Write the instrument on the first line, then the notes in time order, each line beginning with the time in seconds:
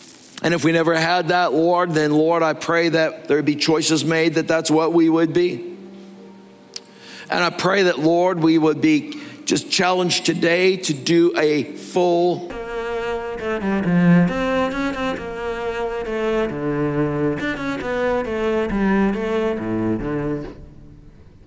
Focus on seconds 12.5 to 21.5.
cello
12.50 A#3
13.39 A3
13.61 G3
13.85 F3
14.28 C4
14.72 C#4
14.93 C4
15.17 A#3
16.05 A3
16.50 D3
17.40 D4
17.57 C#4
17.81 B3
18.25 A3
18.70 G3
19.14 A3
19.59 A2
19.99 D3